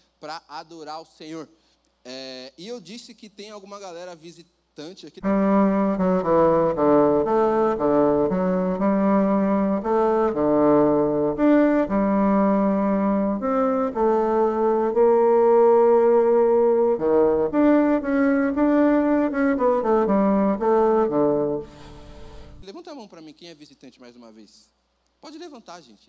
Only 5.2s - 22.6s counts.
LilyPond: \new Staff \with { instrumentName = "bassoon" } { \time 4/4 \tempo 4 = 117 g4. fis8 e4 d4 | a4 d4 fis4 g4~ | g4 a4 d2 | d'4 g2. |
c'4 a2 ais4~ | ais2. dis4 | d'4 cis'4 d'4. cis'8 | b8 a8 g4 a4 d4 | }